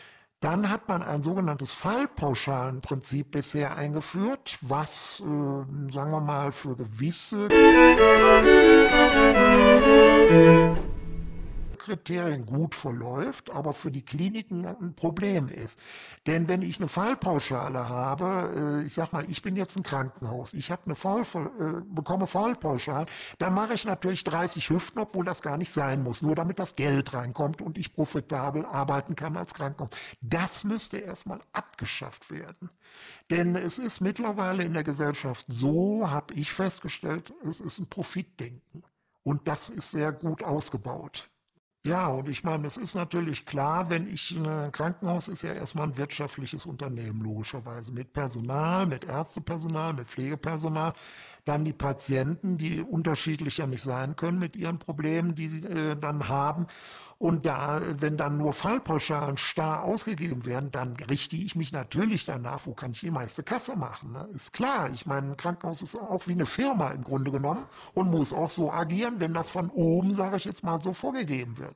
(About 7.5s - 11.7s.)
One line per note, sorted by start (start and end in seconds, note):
7.50 7.74 C#4
7.50 7.96 E4
7.50 7.73 A4
7.50 7.96 A5
7.73 7.97 B3
7.73 7.96 B4
7.96 8.43 A3
7.96 8.19 A4
7.96 8.19 C#5
7.96 8.44 E5
8.19 8.41 G4
8.19 8.42 B4
8.41 8.65 D4
8.41 8.61 F#4
8.41 8.90 A4
8.41 9.33 F#5
8.61 8.88 C#4
8.61 8.84 E4
8.89 9.12 B3
8.89 9.11 D4
8.89 9.12 D5
9.11 9.35 A3
9.11 9.34 C#4
9.11 9.33 C#5
9.33 9.79 G#3
9.33 9.82 B3
9.33 9.79 B4
9.33 9.56 E5
9.58 9.79 D5
9.79 10.25 A3
9.79 10.03 C#4
9.79 10.74 A4
9.79 10.25 C#5
10.03 10.26 D4
10.28 10.75 E3
10.28 10.74 E4
10.28 10.75 B4